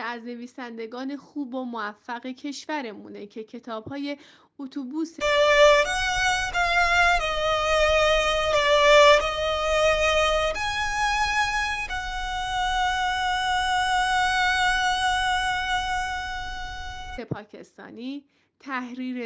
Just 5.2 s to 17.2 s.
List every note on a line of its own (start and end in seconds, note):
5.20 5.85 D5
5.85 6.51 F#5
6.53 7.19 F5
7.19 8.53 D#5
8.53 9.19 D5
9.20 10.53 D#5
10.54 11.88 G#5
11.88 17.18 F#5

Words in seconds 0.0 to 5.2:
از نویسندگان خوب و موفق کشورمونه که کتابهای اتوبوس